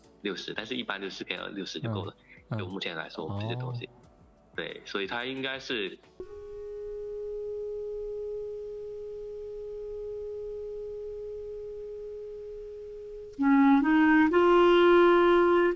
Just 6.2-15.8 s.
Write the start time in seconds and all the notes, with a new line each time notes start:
6.20 G#4
13.38 C#4
13.81 D#4
14.30 F4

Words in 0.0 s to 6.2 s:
六十，但是一般就 4K 六十就够了。嗯就目前来说，我们这些东西，对，所以它应该是